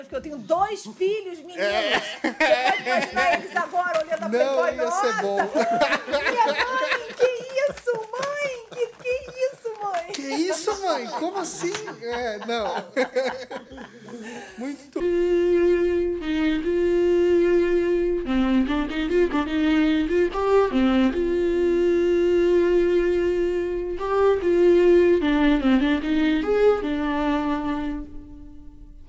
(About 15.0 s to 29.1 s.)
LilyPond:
\new Staff \with { instrumentName = "viola" } { \time 4/4 \tempo 4 = 147 f'2. dis'4 | f'1 | c'4 d'8 dis'8 f'8 d'8 dis'4~ | dis'8 f'8 g'4 c'4 f'4~ |
f'1~ | f'2 g'4 f'4~ | f'4 d'4 c'8 d'8 dis'4 | gis'4 d'2. | }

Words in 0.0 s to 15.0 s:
porque eu tenho dois filhos meninos. É. Você pode imaginar eles agora olhando a Playboy? Não ia Nossa! ser bom. Minha mãe, que isso, mãe? Que, que isso, mãe? Que isso, mãe? Como assim? É, não. Muito